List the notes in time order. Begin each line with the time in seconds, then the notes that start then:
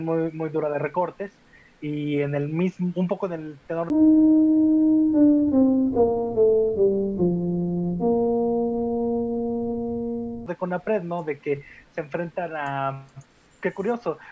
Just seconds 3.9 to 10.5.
3.90 D#4
5.13 D4
5.51 C4
5.95 A#3
6.35 A3
6.76 G3
7.18 F3
7.99 A#3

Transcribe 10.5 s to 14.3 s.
de Conapred, ¿no? De que se enfrentan a, qué curioso,